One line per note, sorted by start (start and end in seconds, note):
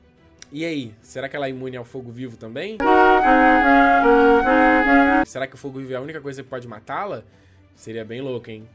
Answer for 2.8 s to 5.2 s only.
2.80 3.24 D#4
2.80 3.22 F#4
2.80 3.21 A#4
2.80 3.63 F#5
3.22 3.60 C4
3.22 3.62 D#4
3.22 4.02 G#4
3.60 4.01 C#4
3.60 4.43 C#4
3.60 4.03 F5
4.02 4.43 A#3
4.02 4.42 A#4
4.02 4.85 F#5
4.43 4.84 C4
4.43 4.83 D#4
4.43 5.24 G#4
4.83 5.03 C#4
4.83 5.24 C#4
4.83 5.04 F5
5.04 5.24 D#4
5.04 5.24 F#5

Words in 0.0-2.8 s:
E aí? Será que ela é imune ao fogo vivo também?